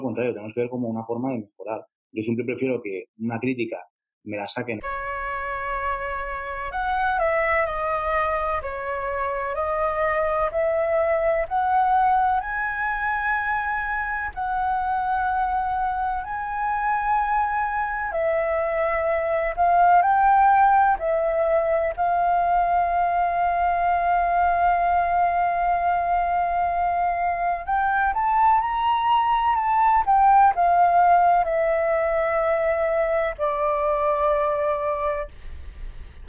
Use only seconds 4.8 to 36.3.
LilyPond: \new Staff \with { instrumentName = "flute" } { \time 4/4 \tempo 4 = 63 cis''2 fis''8 e''8 dis''4 | cis''4 dis''4 e''4 fis''4 | gis''2 fis''2 | gis''2 e''4. f''8 |
g''4 e''4 f''2~ | f''1 | g''8 a''8 ais''4 a''8 g''8 f''4 | e''2 d''2 | }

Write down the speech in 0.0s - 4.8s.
contrario, tenemos que ver como una forma de mejorar. Yo siempre prefiero que una crítica me la saquen